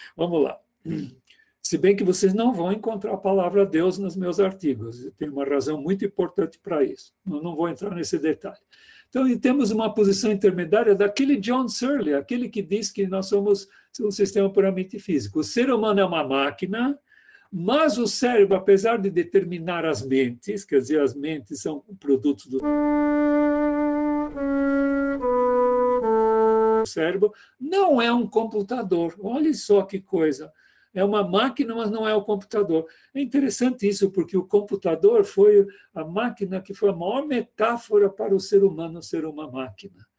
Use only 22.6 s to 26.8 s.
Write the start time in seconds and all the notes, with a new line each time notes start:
22.60 D4
24.34 C#4
25.19 B3
26.00 A3